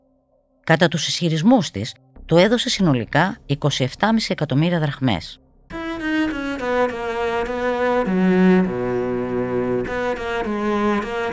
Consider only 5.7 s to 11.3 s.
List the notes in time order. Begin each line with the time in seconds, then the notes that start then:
5.71 E4
6.00 D#4
6.31 C#4
6.59 B3
6.89 A#3
7.46 B3
8.05 F#3
8.65 B2
9.87 B3
10.16 A#3
10.44 G#3
11.02 A#3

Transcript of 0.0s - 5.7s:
Κατά τους ισχυρισμούς της, του έδωσε συνολικά 27,5 εκατομμύρια δραχμές.